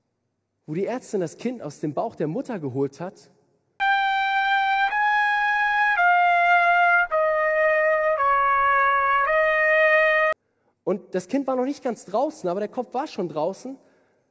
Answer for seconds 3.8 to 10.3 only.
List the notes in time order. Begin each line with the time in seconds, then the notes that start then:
3.80 G5
4.90 G#5
5.97 F5
7.11 D#5
8.17 C#5
9.26 D#5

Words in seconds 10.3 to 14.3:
und das Kind war noch nicht ganz draußen, aber der Kopf war schon draußen